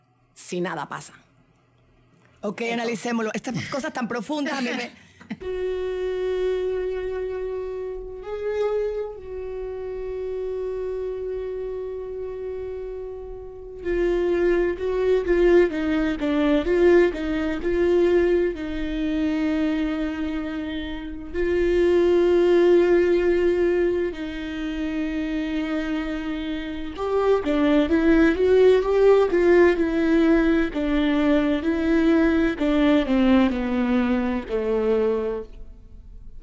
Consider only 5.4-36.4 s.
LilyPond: \new Staff \with { instrumentName = "viola" } { \time 4/4 \tempo 4 = 64 fis'2. gis'4 | fis'1~ | fis'4 f'4 fis'8 f'8 dis'8 d'8 | f'8 dis'8 f'4 dis'2~ |
dis'4 f'2. | dis'2. g'8 d'8 | e'8 fis'8 g'8 f'8 e'4 d'4 | e'4 d'8 c'8 b4 a4 | }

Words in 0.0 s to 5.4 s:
si nada pasa. Ok, analicémoslo. Estas cosas tan profundas a mí me...